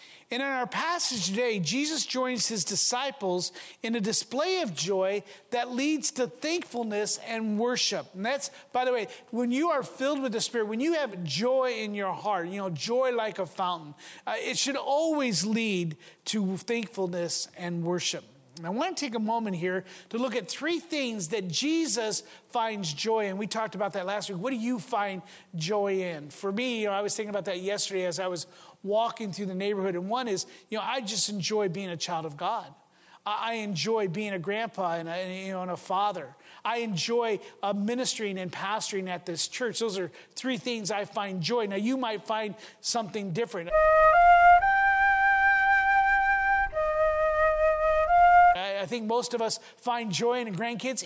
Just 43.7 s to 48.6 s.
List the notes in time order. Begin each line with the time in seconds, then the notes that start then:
43.70 D#5
44.12 F5
44.60 G5
46.72 D#5
48.07 F5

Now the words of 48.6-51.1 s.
I, I think most of us find joy in grandkids.